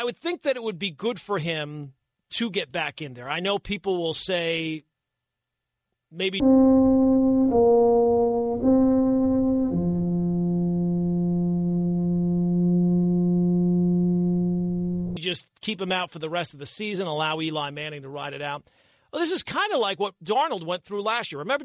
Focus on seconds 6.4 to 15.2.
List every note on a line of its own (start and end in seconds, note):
6.40 7.49 C4
7.50 8.59 A#3
8.62 9.71 C4
9.71 15.16 F3